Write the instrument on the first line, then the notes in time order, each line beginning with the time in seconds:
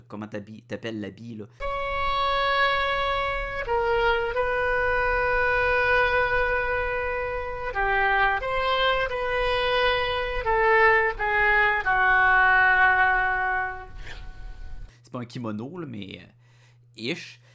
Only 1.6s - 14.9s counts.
oboe
1.60 C#5
3.66 A#4
4.35 B4
7.73 G4
8.41 C5
9.09 B4
10.44 A4
11.18 G#4
11.84 F#4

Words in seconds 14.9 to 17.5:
C'est pas un kimono, là, mais. euh, ish.